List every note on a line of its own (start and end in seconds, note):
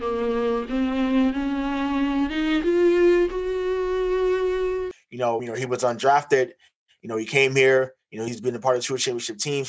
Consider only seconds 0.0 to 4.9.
0.00 0.65 A#3
0.69 1.33 C4
1.33 2.29 C#4
2.29 2.62 D#4
2.63 3.28 F4
3.30 4.91 F#4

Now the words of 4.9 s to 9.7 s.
you know, you know, he was undrafted. You know, he came here. You know, he's been a part of two championship teams.